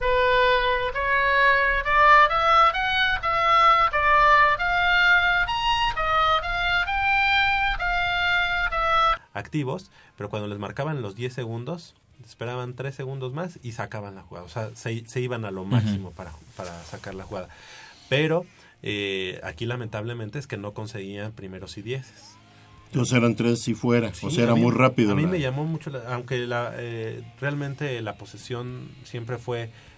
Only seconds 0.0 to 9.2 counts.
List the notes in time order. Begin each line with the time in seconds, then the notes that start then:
0.01 B4
0.94 C#5
1.84 D5
2.29 E5
2.73 F#5
3.22 E5
3.92 D5
4.58 F5
5.47 A#5
5.96 D#5
6.42 F5
6.86 G5
7.78 F5
8.70 E5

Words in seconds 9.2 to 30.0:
activos, pero cuando les marcaban los 10 segundos, esperaban tres segundos más y sacaban la jugada. O sea, se, se iban a lo máximo uh -huh. para, para sacar la jugada. Pero eh, aquí lamentablemente es que no conseguían primeros y dieces. Entonces eran tres si fuera, sí, o sea, era mí, muy rápido. A mí me llamó mucho, la, aunque la, eh, realmente la posesión siempre fue,